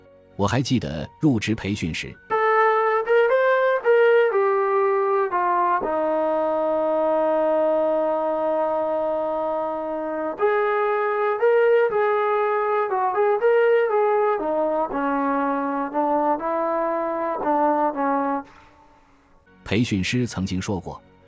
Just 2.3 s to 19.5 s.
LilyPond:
\new Staff \with { instrumentName = "trombone" } { \time 4/4 \tempo 4 = 119 a'4. ais'8 c''4 ais'4 | g'2 f'4 dis'4~ | dis'1~ | dis'1 |
gis'2 ais'4 gis'4~ | gis'4 fis'8 gis'8 ais'4 gis'4 | dis'4 cis'2 d'4 | e'2 d'4 cis'4 | }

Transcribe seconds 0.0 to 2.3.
我还记得入职培训时，